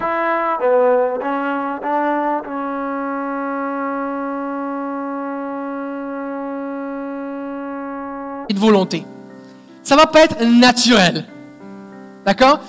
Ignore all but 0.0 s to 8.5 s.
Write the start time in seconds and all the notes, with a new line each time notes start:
0.00 E4
0.59 B3
1.21 C#4
1.82 D4
2.44 C#4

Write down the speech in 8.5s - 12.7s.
et de volonté. Ça va pas être naturel. D'accord?